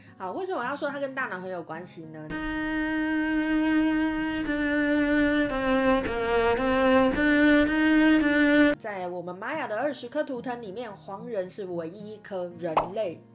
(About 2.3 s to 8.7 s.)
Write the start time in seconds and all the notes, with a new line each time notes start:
2.30 D#4
4.45 D4
5.49 C4
6.06 A#3
6.57 C4
7.15 D4
7.67 D#4
8.20 D4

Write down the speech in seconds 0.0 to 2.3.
好，为什么我要说它跟大脑很有关系呢？